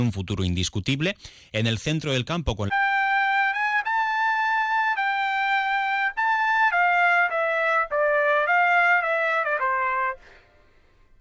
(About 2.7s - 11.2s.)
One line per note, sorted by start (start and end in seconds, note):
2.70 3.53 G5
3.53 3.82 G#5
3.85 4.96 A5
4.96 6.12 G5
6.16 6.71 A5
6.71 7.29 F5
7.30 7.87 E5
7.90 8.46 D5
8.46 9.02 F5
9.02 9.44 E5
9.44 9.59 D5
9.59 10.17 C5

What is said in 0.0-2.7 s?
un futuro indiscutible. En el centro del campo con